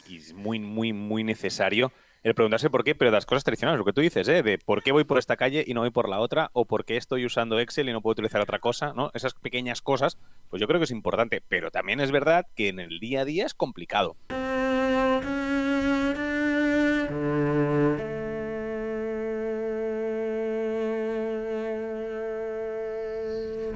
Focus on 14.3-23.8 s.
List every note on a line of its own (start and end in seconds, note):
14.30 15.22 C4
15.23 16.15 C#4
16.15 17.07 D4
17.09 17.97 D3
17.97 23.74 A3